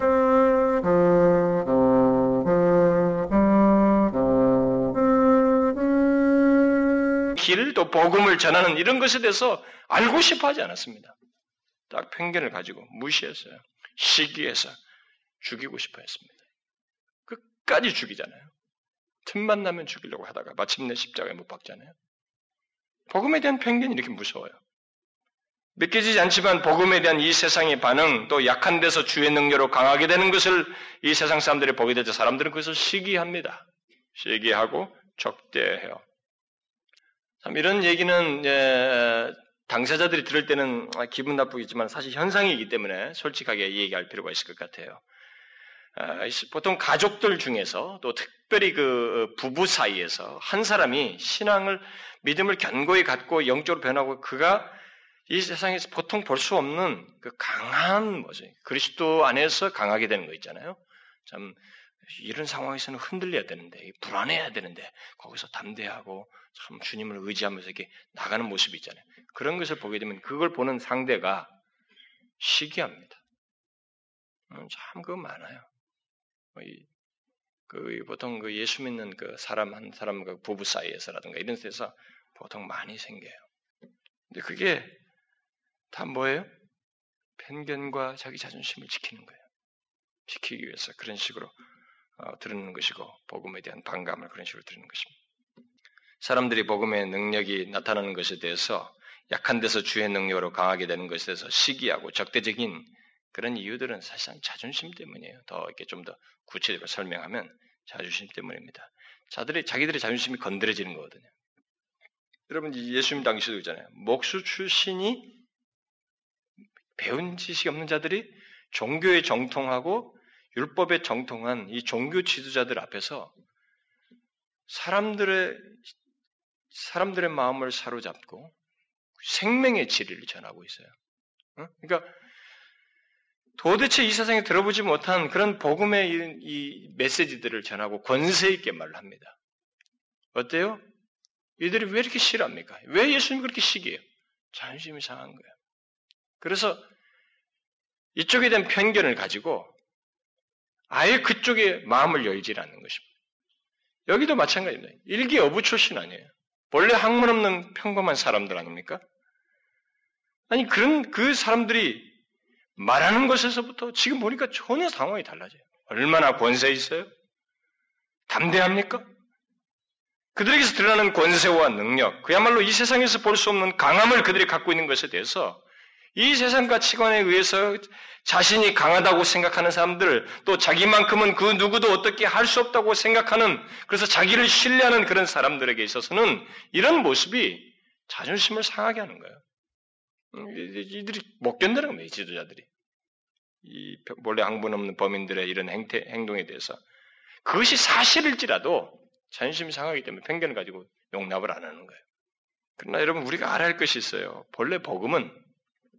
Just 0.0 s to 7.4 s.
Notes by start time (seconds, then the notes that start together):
0.00 C4
0.82 F3
1.64 C3
2.44 F3
3.30 G3
4.11 C3
4.93 C4
5.74 C#4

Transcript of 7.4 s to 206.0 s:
길, 또 복음을 전하는 이런 것에 대해서 알고 싶어 하지 않았습니다. 딱 편견을 가지고 무시했어요. 시기해서 죽이고 싶어 했습니다. 끝까지 죽이잖아요. 틈만 나면 죽이려고 하다가 마침내 십자가에 못 박잖아요. 복음에 대한 편견이 이렇게 무서워요. 믿기지 않지만 복음에 대한 이 세상의 반응, 또 약한 데서 주의 능력으로 강하게 되는 것을 이 세상 사람들이 보게 되죠. 사람들은 그것을 시기합니다. 시기하고 적대해요. 참 이런 얘기는 예, 당사자들이 들을 때는 기분 나쁘겠지만 사실 현상이기 때문에 솔직하게 얘기할 필요가 있을 것 같아요. 아, 보통 가족들 중에서 또 특별히 그 부부 사이에서 한 사람이 신앙을 믿음을 견고히 갖고 영적으로 변하고 그가 이 세상에서 보통 볼수 없는 그 강한 뭐지 그리스도 안에서 강하게 되는 거 있잖아요. 참 이런 상황에서는 흔들려야 되는데, 불안해야 되는데, 거기서 담대하고 참 주님을 의지하면서 이렇게 나가는 모습이 있잖아요. 그런 것을 보게 되면 그걸 보는 상대가 시기합니다. 음, 참 그거 많아요. 뭐그 보통 그 예수 믿는 그 사람 한 사람 과 부부 사이에서라든가 이런 데서 보통 많이 생겨요. 근데 그게 다 뭐예요? 편견과 자기 자존심을 지키는 거예요. 지키기 위해서 그런 식으로 어, 들는 것이고 복음에 대한 반감을 그런 식으로 드리는 것입니다. 사람들이 복음의 능력이 나타나는 것에 대해서 약한 데서 주의 능력으로 강하게 되는 것에 대해서 시기하고 적대적인 그런 이유들은 사실상 자존심 때문이에요. 더 이렇게 좀더 구체적으로 설명하면 자존심 때문입니다. 자들이 자기들의 자존심이 건드려지는 거거든요. 여러분 예수님 당시도 있잖아요. 목수 출신이 배운 지식이 없는 자들이 종교에 정통하고 율법에 정통한 이 종교 지도자들 앞에서 사람들의 사람들의 마음을 사로잡고 생명의 진리를 전하고 있어요. 그러니까 도대체 이 세상에 들어보지 못한 그런 복음의 이, 이 메시지들을 전하고 권세 있게 말을 합니다. 어때요? 이들이 왜 이렇게 싫어합니까? 왜 예수님이 그렇게 시기해요? 자존심이 상한 거예요. 그래서 이쪽에 대한 편견을 가지고 아예 그쪽에 마음을 열지 않는 것입니다. 여기도 마찬가지입니다. 일기 어부 출신 아니에요. 원래 학문 없는 평범한 사람들 아닙니까? 아니 그런 그 사람들이 말하는 것에서부터 지금 보니까 전혀 상황이 달라져요. 얼마나 권세 있어요? 담대합니까? 그들에게서 드러나는 권세와 능력, 그야말로 이 세상에서 볼수 없는 강함을 그들이 갖고 있는 것에 대해서 이 세상 가치관에 의해서 자신이 강하다고 생각하는 사람들, 또 자기만큼은 그 누구도 어떻게 할수 없다고 생각하는, 그래서 자기를 신뢰하는 그런 사람들에게 있어서는 이런 모습이 자존심을 상하게 하는 거예요. 음, 이들이 못 견디는 겁니다, 이 지도자들이. 이 원래 항분 없는 범인들의 이런 행태, 행동에 대해서. 그것이 사실일지라도 자존심이 상하기 때문에 편견을 가지고 용납을 안 하는 거예요. 그러나 여러분, 우리가 알아야 할 것이 있어요. 본래 복음은